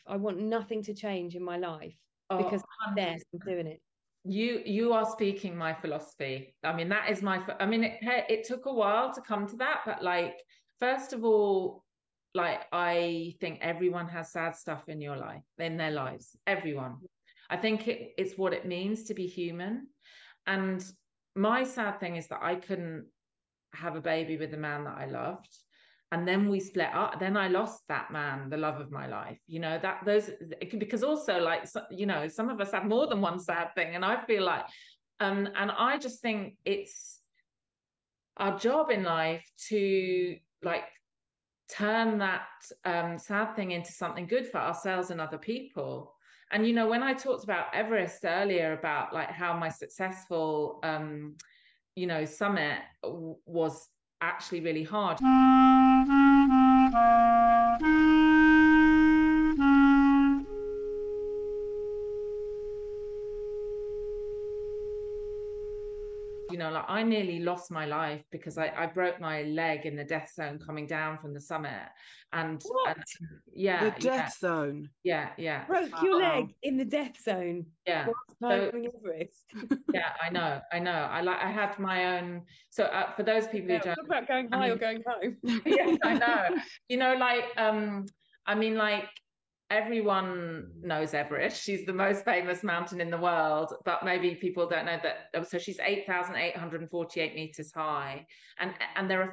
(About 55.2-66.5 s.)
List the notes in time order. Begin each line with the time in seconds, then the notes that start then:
55.20 C4
56.05 C#4
56.46 C4
56.91 A#3
57.80 D#4
59.56 C#4
60.40 G#4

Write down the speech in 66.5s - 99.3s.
You know, like I nearly lost my life because I, I broke my leg in the death zone coming down from the summit. And, and yeah, the death yeah. zone. Yeah, yeah. Broke your leg in the death zone. Yeah. So, yeah, I know, I know. I like I had my own. So uh, for those people yeah, who don't talk about going high I mean, or going home. yes, I know. You know, like um, I mean, like everyone knows Everest. She's the most famous mountain in the world, but maybe people don't know that. Oh, so she's 8,848 meters high. And, and there are